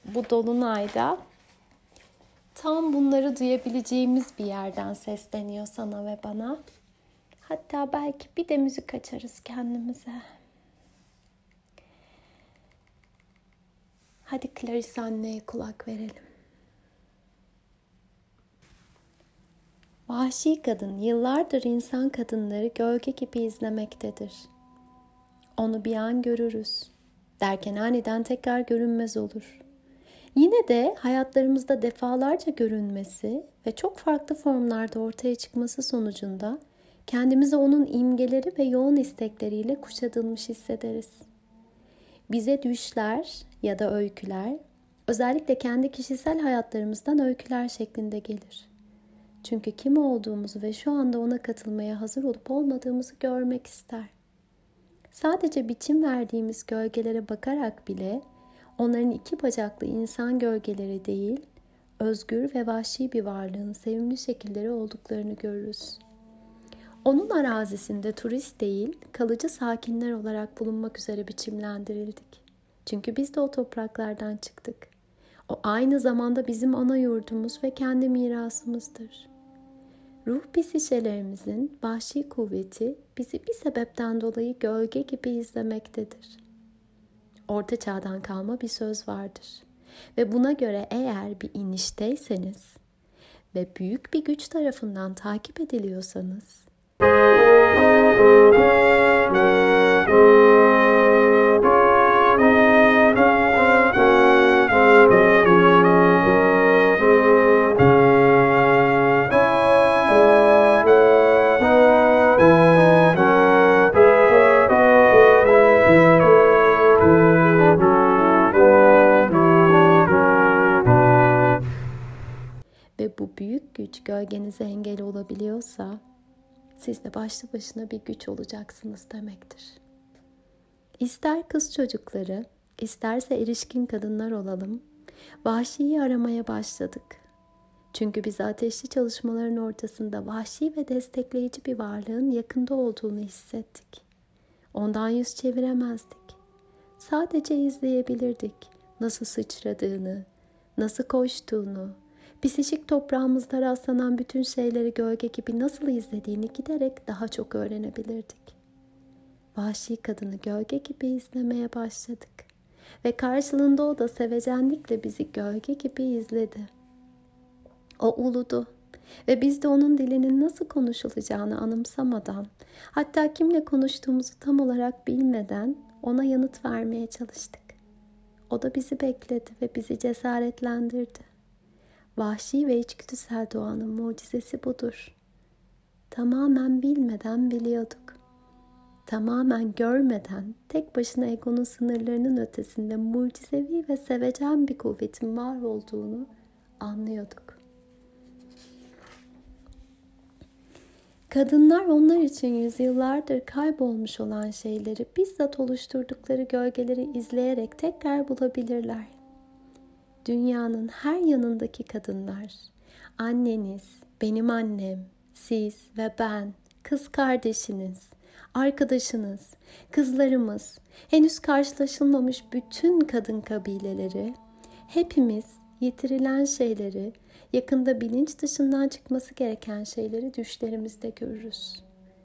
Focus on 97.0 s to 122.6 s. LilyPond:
<<
  \new Staff \with { instrumentName = "trumpet" } { \time 4/4 \tempo 4 = 78 dis''2 f''4 fis''4 | dis''2 cis''4 dis''4 | f''4 fis''4 f''8 dis''8 cis''8 dis''8~ | dis''2 f''2 |
gis''2 fis''2 | gis''4 fis''4 e''4 dis''4 | e''4 cis''4 b'4 a'4 | b'4 cis''4 ais'4 b'4 | }
  \new Staff \with { instrumentName = "horn" } { \time 4/4 c''8 ais'8 gis'2 ais'4 | gis'1~ | gis'4 fis'4 gis'2 | ais'4 gis'2. |
cis''4 d''4 cis''4 b'4~ | b'4 ais'4 b'8 cis''8 b'4~ | b'4. a'4 gis'8 fis'8 e'8 | d'4 g'4 fis'2 | }
  \new Staff \with { instrumentName = "trombone" } { \time 4/4 gis'4 dis'8 c'8 cis'2 | c'2 f'4 dis'4 | cis'8 c'8 cis'4 c'4 cis'4~ | cis'4 c'4 cis'2 |
e'2. dis'4 | e'8 dis'8 cis'4 gis'4 fis'4 | e'2~ e'8. d'16 cis'4 | b4 e'8 d'8 cis'4 d'4 | }
  \new Staff \with { instrumentName = "tuba" } { \time 4/4 gis8 ais8 c'8 gis8 cis'4 fis4 | gis2 cis'4 c'4 | cis'4 ais4 gis8 fis8 f4 | fis4 gis4 cis2 |
cis'4 gis4 a4 b4 | e4 fis4 gis8 ais8 b8 a8 | gis8 e8 a4 e4 fis4 | g4 e4 fis4 b,4 | }
>>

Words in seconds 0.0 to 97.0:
bu dolunayda tam bunları duyabileceğimiz bir yerden sesleniyor sana ve bana. Hatta belki bir de müzik açarız kendimize. Hadi Clarissa anneye kulak verelim. Vahşi kadın yıllardır insan kadınları gölge gibi izlemektedir. Onu bir an görürüz. Derken aniden tekrar görünmez olur. Yine de hayatlarımızda defalarca görünmesi ve çok farklı formlarda ortaya çıkması sonucunda kendimizi onun imgeleri ve yoğun istekleriyle kuşatılmış hissederiz. Bize düşler ya da öyküler, özellikle kendi kişisel hayatlarımızdan öyküler şeklinde gelir. Çünkü kim olduğumuzu ve şu anda ona katılmaya hazır olup olmadığımızı görmek ister. Sadece biçim verdiğimiz gölgelere bakarak bile onların iki bacaklı insan gölgeleri değil, özgür ve vahşi bir varlığın sevimli şekilleri olduklarını görürüz. Onun arazisinde turist değil, kalıcı sakinler olarak bulunmak üzere biçimlendirildik. Çünkü biz de o topraklardan çıktık. O aynı zamanda bizim ana yurdumuz ve kendi mirasımızdır. Ruh pisişelerimizin vahşi kuvveti bizi bir sebepten dolayı gölge gibi izlemektedir. Orta çağdan kalma bir söz vardır. Ve buna göre eğer bir inişteyseniz ve büyük bir güç tarafından takip ediliyorsanız